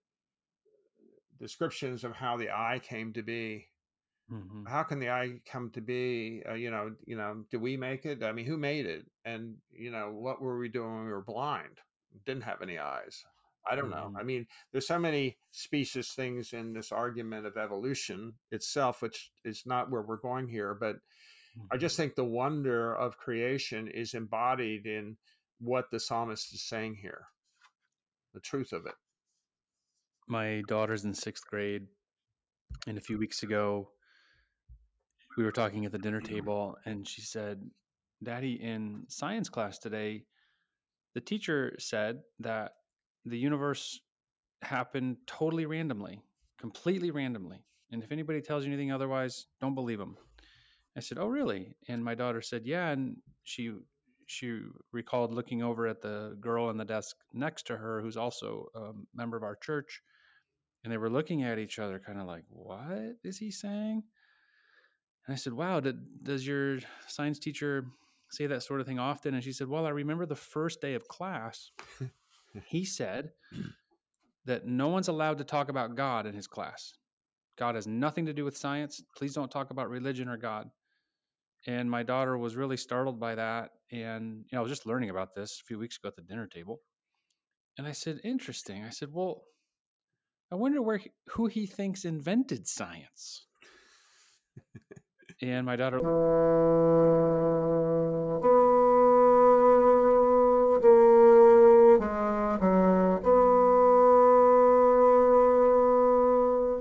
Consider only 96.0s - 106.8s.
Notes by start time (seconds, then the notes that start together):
96.00 E3
98.41 B3
100.81 A#3
101.98 G#3
102.60 F#3
103.22 B3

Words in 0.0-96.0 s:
descriptions of how the eye came to be. Mm-hmm. How can the eye come to be? Uh, you know, you know, did we make it? I mean, who made it? And you know, what were we doing when we were blind? Didn't have any eyes. I don't mm-hmm. know. I mean, there's so many specious things in this argument of evolution itself, which is not where we're going here. But mm-hmm. I just think the wonder of creation is embodied in what the psalmist is saying here, the truth of it my daughter's in sixth grade, and a few weeks ago, we were talking at the dinner table, and she said, "Daddy, in science class today, the teacher said that the universe happened totally randomly, completely randomly, and if anybody tells you anything otherwise, don't believe them." I said, "Oh, really?" And my daughter said, "Yeah." And she she recalled looking over at the girl on the desk next to her, who's also a member of our church, and they were looking at each other, kind of like, "What is he saying?" And I said, "Wow, did, does your science teacher say that sort of thing often?" And she said, "Well, I remember the first day of class, he said that no one's allowed to talk about God in his class. God has nothing to do with science. Please don't talk about religion or God." And my daughter was really startled by that. And you know, I was just learning about this a few weeks ago at the dinner table. And I said, "Interesting." I said, "Well." I wonder where who he thinks invented science. and my daughter